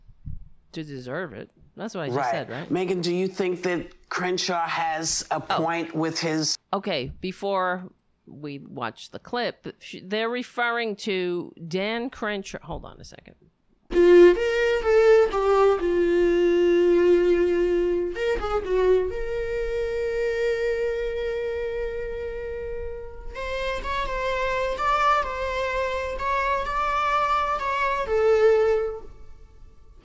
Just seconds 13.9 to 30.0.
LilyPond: \new Staff \with { instrumentName = "viola" } { \time 4/4 \tempo 4 = 127 f'4 ais'4 a'4 g'4 | f'1~ | f'4 ais'8 gis'8 fis'4 ais'4~ | ais'1~ |
ais'1 | c''4 cis''8 c''4. d''4 | c''2 cis''4 d''4~ | d''4 cis''4 a'2 | }